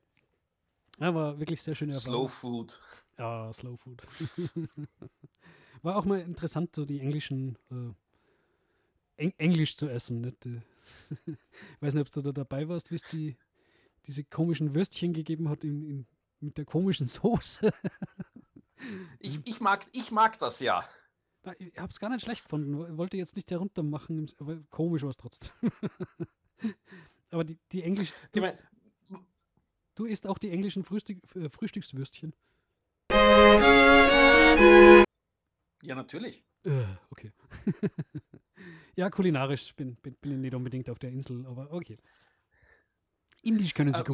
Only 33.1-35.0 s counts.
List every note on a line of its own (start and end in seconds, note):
33.10 33.60 G#3
33.10 34.08 G#4
33.10 33.59 C5
33.10 33.59 D#5
33.60 34.08 C#4
33.60 34.57 C#5
33.60 34.09 F5
34.08 34.57 A#3
34.08 34.33 C#4
34.08 34.56 F#5
34.33 34.58 D#4
34.56 35.05 G#3
34.56 35.05 F4
34.56 35.05 B4
34.56 35.05 G#5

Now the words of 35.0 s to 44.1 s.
ja, natürlich. Äh, okay. ja, kulinarisch bin, bin, bin ich nicht unbedingt auf der Insel, aber okay. Indisch können sie Äh, gut.